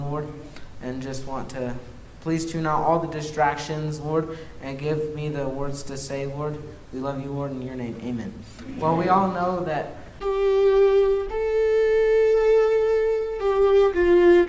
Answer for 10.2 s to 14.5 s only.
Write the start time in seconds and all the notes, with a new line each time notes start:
10.20 G4
11.30 A4
13.39 G4
13.93 F4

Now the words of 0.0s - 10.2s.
Lord, and just want to please tune out all the distractions, Lord, and give me the words to say, Lord. We love you, Lord, in your name. Amen. Well, we all know that